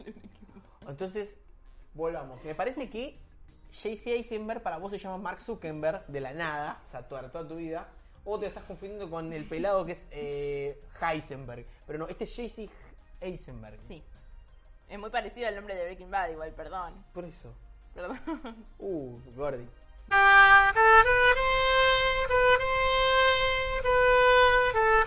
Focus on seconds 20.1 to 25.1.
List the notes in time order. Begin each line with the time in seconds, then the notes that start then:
20.11 G4
20.75 A4
21.04 B4
21.35 C5
22.29 B4
22.58 C5
23.84 B4
24.74 A4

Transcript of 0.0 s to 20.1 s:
Entonces, volvamos. Me parece que JC Eisenberg para vos se llama Mark Zuckerberg de la nada, o sea, toda, toda tu vida. O te estás confundiendo con el pelado que es eh, Heisenberg. Pero no, este es JC Eisenberg. Sí. Es muy parecido al nombre de Breaking Bad, igual, perdón. Por eso. Perdón. Uh, Gordy.